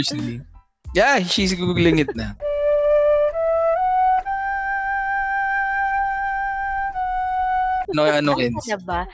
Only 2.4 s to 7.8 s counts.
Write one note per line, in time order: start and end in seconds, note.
2.40 3.31 D5
3.32 3.75 E5
3.75 4.20 F#5
4.24 6.92 G5
6.92 7.83 F#5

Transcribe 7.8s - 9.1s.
No, ano, Ano Kenz? na ba?